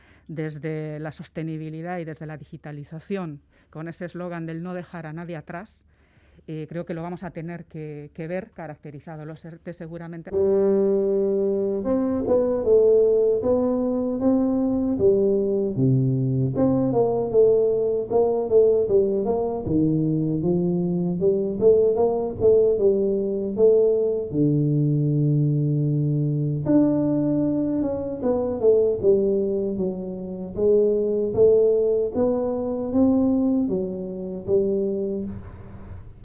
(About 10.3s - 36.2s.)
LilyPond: \new Staff \with { instrumentName = "tuba" } { \time 4/4 \tempo 4 = 77 g2 c'8 b8 a4 | b4 c'4 g4 c4 | c'8 ais8 a4 ais8 a8 g8 ais8 | dis4 f4 g8 a8 ais8 a8 |
g4 a4 d2~ | d4 d'4. cis'8 b8 a8 | g4 fis4 gis4 a4 | b4 c'4 fis4 g4 | }